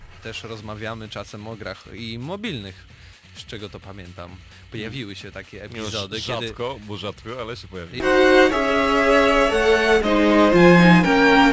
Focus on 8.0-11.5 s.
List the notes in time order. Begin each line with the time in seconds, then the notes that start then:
8.00 D#4 F#4 C5 F#5
8.49 C#4 G#4 C#5 E5
9.49 A3 A4 F#5
10.01 G#3 D#4 C5 D#5
10.51 F3 F4 G#5
10.78 D#4
11.03 A#3 C#4 A#4 G5